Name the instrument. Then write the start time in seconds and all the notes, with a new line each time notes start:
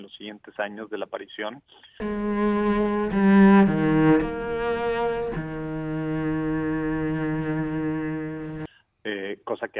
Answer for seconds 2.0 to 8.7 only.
cello
2.00 G#3
3.11 G3
3.66 D#3
4.20 A#3
5.35 D#3